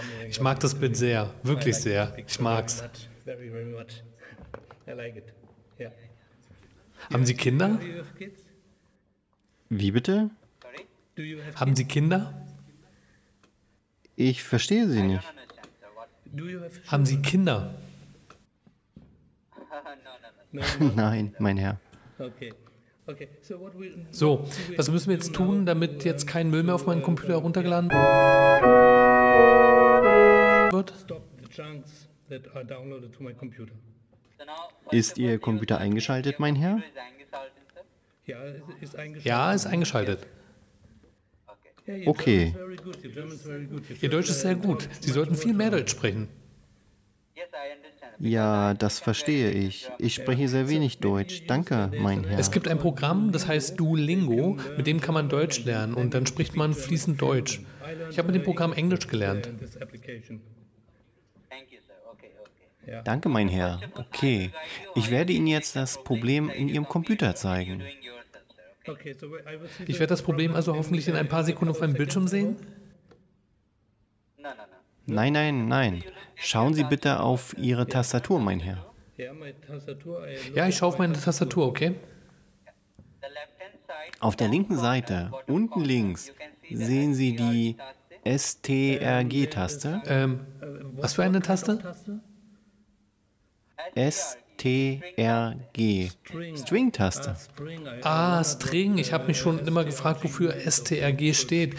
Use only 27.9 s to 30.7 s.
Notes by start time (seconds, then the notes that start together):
27.90 C#3 E4 C#5 G#5
28.60 B3 F#4 B4 D#5
29.33 A#3
30.01 G#3 G#4 E5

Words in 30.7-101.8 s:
wird? Ist Ihr Computer eingeschaltet, mein Herr? Ja, ist eingeschaltet. Okay. Ihr Deutsch ist sehr gut. Sie sollten viel mehr Deutsch sprechen. Ja, das verstehe ich. Ich spreche sehr wenig Deutsch. Danke, mein Herr. Es gibt ein Programm, das heißt Duolingo, mit dem kann man Deutsch lernen und dann spricht man fließend Deutsch. Ich habe mit dem Programm Englisch gelernt. Danke, mein Herr. Okay. Ich werde Ihnen jetzt das Problem in Ihrem Computer zeigen. Ich werde das Problem also hoffentlich in ein paar Sekunden auf meinem Bildschirm sehen? Nein, nein, nein. Schauen Sie bitte auf Ihre Tastatur, mein Herr. Ja, ich schaue auf meine Tastatur, okay? Auf der linken Seite, unten links, sehen Sie die STRG-Taste. Ähm, was für eine Taste? STRG. String-Taste. Ah, String. Ich habe mich schon immer gefragt, wofür STRG steht.